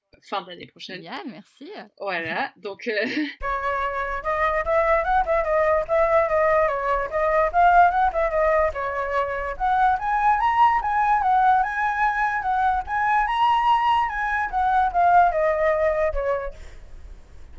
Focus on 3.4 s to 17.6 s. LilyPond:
\new Staff \with { instrumentName = "flute" } { \time 4/4 \tempo 4 = 146 cis''2 dis''4 e''4 | fis''8 e''8 dis''4 e''4 dis''4 | cis''4 dis''4 f''4 fis''8 e''8 | dis''4 cis''2 fis''4 |
gis''4 ais''4 gis''4 fis''4 | gis''2 fis''4 gis''4 | ais''2 gis''4 fis''4 | f''4 dis''2 cis''4 | }